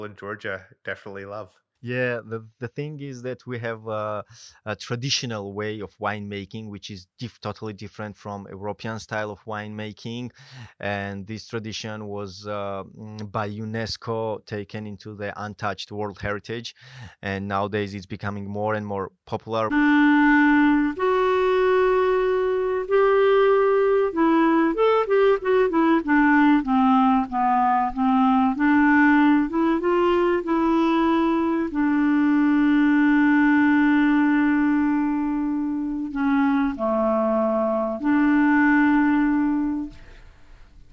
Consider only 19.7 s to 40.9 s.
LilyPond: \new Staff \with { instrumentName = "clarinet" } { \time 4/4 \tempo 4 = 95 d'2 fis'2~ | fis'4 g'2 e'4 | a'8 g'8 fis'8 e'8 d'4 c'4 | b4 c'4 d'4. e'8 |
f'4 e'2 d'4~ | d'1~ | d'2 cis'4 a4~ | a4 d'2. | }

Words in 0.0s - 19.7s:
in Georgia definitely love. Yeah, the, the thing is that we have a, a traditional way of winemaking, which is dif- totally different from European style of winemaking. And this tradition was uh, mm, by UNESCO taken into the untouched World Heritage. And nowadays it's becoming more and more popular.